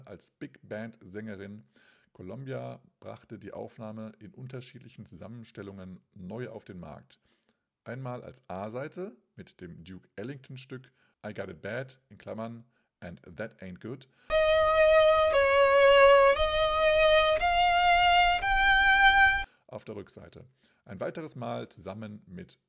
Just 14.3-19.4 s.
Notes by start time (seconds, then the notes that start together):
14.30 D#5
15.33 C#5
16.35 D#5
17.39 F5
18.41 G5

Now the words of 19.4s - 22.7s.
auf der Rückseite. Ein weiteres Mal zusammen mit